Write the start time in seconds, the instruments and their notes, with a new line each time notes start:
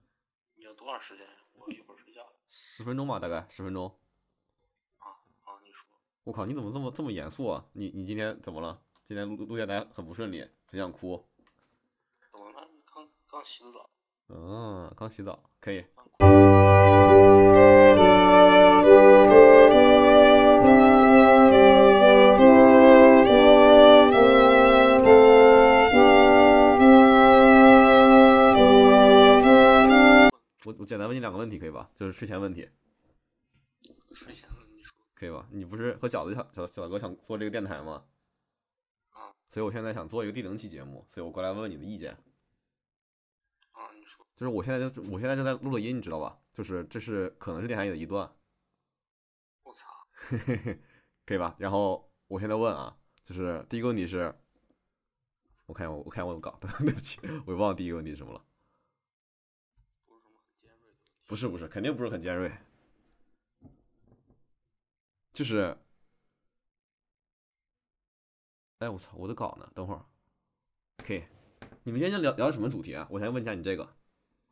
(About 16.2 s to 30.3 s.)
16.20 tuba G2, horn D4, saxophone G4, violin B4
17.07 tuba G3
17.54 violin C5
17.95 tuba F#3, saxophone A4, violin D5
18.83 tuba G3, saxophone G4, violin B4
19.29 tuba A3, violin C5
19.70 tuba B3, violin D5
20.61 tuba C4, violin E5
21.06 horn C4
21.50 tuba G3, violin D5
21.95 horn B3
22.37 tuba C4, horn E4, violin C5
23.25 tuba B3, horn D4, violin D5
24.11 tuba A#3, horn C4, violin E5
25.02 tuba A3, saxophone A4, violin F5
25.91 tuba B3, horn D4, saxophone G4
26.78 tuba C4, horn C4, violin E5
28.54 horn G3, tuba B3, violin D5
29.40 horn C4, tuba C4, violin E5
29.89 horn D4, violin F5